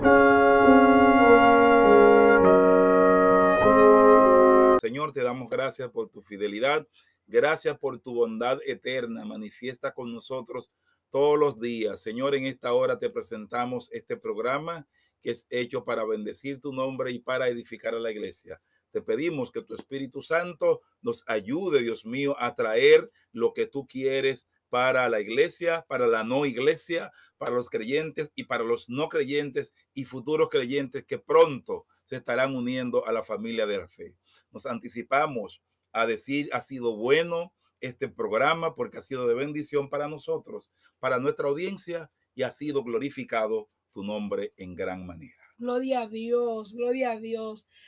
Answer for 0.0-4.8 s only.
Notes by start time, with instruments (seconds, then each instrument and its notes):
0.00 trombone C#4, tuba C#4, horn G#4, trumpet F5
0.65 tuba C4
1.18 tuba A#3, horn A#4
1.83 tuba G#3
2.40 tuba F#3, trumpet D#5
3.60 tuba G#3, trombone C4, horn G#4
4.22 horn F#4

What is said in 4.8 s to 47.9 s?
Señor, te damos gracias por tu fidelidad. Gracias por tu bondad eterna. Manifiesta con nosotros todos los días. Señor, en esta hora te presentamos este programa que es hecho para bendecir tu nombre y para edificar a la iglesia. Te pedimos que tu Espíritu Santo nos ayude, Dios mío, a traer lo que tú quieres para la iglesia, para la no iglesia, para los creyentes y para los no creyentes y futuros creyentes que pronto se estarán uniendo a la familia de la fe. Nos anticipamos a decir, ha sido bueno este programa porque ha sido de bendición para nosotros, para nuestra audiencia y ha sido glorificado tu nombre en gran manera. Gloria a Dios, gloria a Dios.